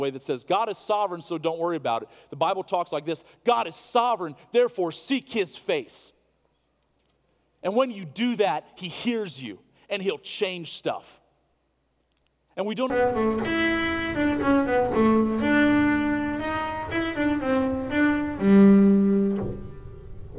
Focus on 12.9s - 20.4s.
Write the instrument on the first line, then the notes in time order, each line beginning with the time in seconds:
double bass
12.90 B3
13.15 A3
13.45 E4
14.15 D4
14.41 C#4
14.66 B3
14.94 A3
15.40 D4
16.39 D#4
16.91 E4
17.16 D4
17.40 C4
17.90 D4
18.38 G3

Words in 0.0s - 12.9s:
way that says, God is sovereign, so don't worry about it. The Bible talks like this God is sovereign, therefore seek His face. And when you do that, He hears you and He'll change stuff. And we don't